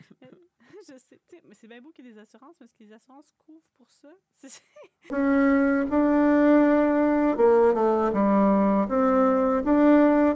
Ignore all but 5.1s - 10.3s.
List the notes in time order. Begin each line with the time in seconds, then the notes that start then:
5.10 C#4
5.89 D4
7.37 A#3
7.74 A3
8.12 G3
8.88 C4
9.64 D4